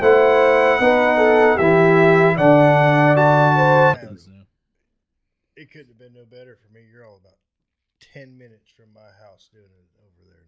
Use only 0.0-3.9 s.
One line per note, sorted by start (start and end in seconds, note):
0.00 0.79 A3
0.00 0.80 E4
0.00 0.79 C5
0.00 1.57 F#5
0.79 1.58 B3
0.79 1.59 D#4
0.79 1.17 B4
1.17 1.56 A4
1.56 2.37 E3
1.56 2.38 E4
1.56 2.35 G4
1.56 2.36 E5
2.36 3.94 D3
2.36 3.15 D4
2.36 3.55 D5
2.36 3.16 F#5
3.15 3.94 F#4
3.15 3.94 A5
3.56 3.94 C5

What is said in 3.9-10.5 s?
Nothing's new. it couldn't have been no better for me. You're all about ten minutes from my house doing it over there